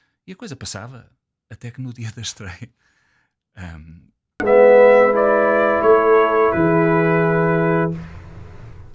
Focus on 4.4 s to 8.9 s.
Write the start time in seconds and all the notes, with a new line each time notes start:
4.40 G#3 B3 B4 E5
5.12 E4 D5
5.81 A3 A4 C#5
6.51 E3 G#4 B4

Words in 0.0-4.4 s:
e a coisa passava até que no dia da estreia um,